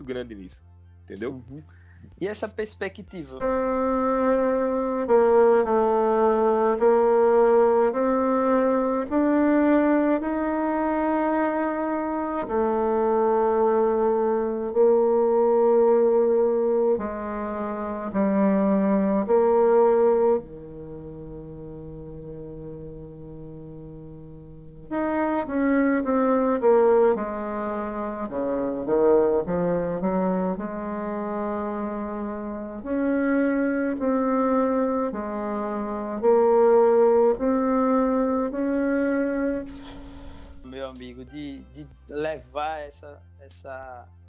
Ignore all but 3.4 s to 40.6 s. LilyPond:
\new Staff \with { instrumentName = "bassoon" } { \time 4/4 \tempo 4 = 53 c'4. ais8 a4 ais4 | c'4 d'4 dis'2 | a2 ais2 | gis4 g4 ais4 dis4~ |
dis2. dis'8 cis'8 | c'8 ais8 gis4 cis8 dis8 f8 fis8 | gis2 cis'4 c'4 | gis4 ais4 c'4 cis'4 | }